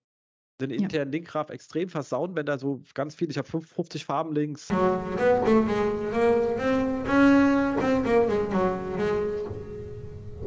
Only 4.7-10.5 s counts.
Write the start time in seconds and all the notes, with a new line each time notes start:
4.70 F#3
5.18 B3
5.45 A3
5.66 G#3
6.12 A#3
6.58 C4
7.06 C#4
7.80 C4
8.05 A#3
8.28 G#3
8.51 F#3
8.98 G#3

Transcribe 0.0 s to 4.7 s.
Den internen ja. Linkgraph extrem versauen, wenn da so ganz viel, ich habe 50 Farbenlinks,